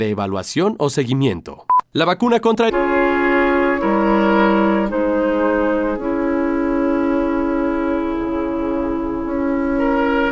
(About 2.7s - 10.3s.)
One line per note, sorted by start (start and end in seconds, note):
2.70 3.80 C#4
2.70 3.78 F4
2.70 3.80 G#4
2.70 4.88 C#5
3.78 4.91 G3
3.78 4.87 E4
3.78 4.89 A#4
4.87 5.97 G#3
4.87 5.97 D#4
4.87 9.78 G#4
4.87 5.99 C5
5.97 8.15 C#4
5.97 10.31 E4
5.97 10.31 C#5
8.19 9.25 C#3
9.25 10.31 C#4
9.78 10.31 A#4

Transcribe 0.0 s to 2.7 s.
de evaluación o seguimiento. La vacuna contra